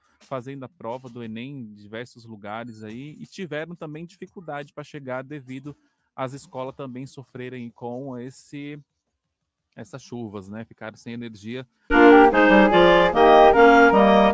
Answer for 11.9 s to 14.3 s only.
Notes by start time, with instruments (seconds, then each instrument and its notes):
11.90 bassoon A#3, clarinet D4 A#4, flute F4
12.10 flute G4
12.30 bassoon G#3, clarinet D#4 C5, flute G#4
12.49 bassoon G3
12.70 bassoon F3, clarinet F4 D5
13.11 bassoon D#3, clarinet A#3 D#5, flute G4
13.52 bassoon A#3, clarinet C#4 F5, flute A#4
13.91 bassoon G3, clarinet A#3 D#5